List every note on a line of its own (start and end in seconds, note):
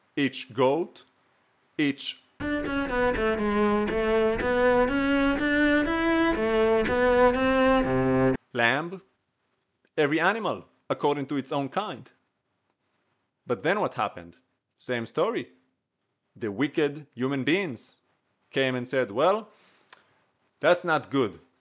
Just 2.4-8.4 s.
2.40 2.64 D4
2.65 2.89 C#4
2.89 3.14 B3
3.16 3.38 A3
3.38 3.87 G#3
3.90 4.39 A3
4.41 4.88 B3
4.88 5.38 C#4
5.39 5.85 D4
5.85 6.35 E4
6.35 6.85 A3
6.88 7.34 B3
7.34 7.84 C4
7.84 8.34 C3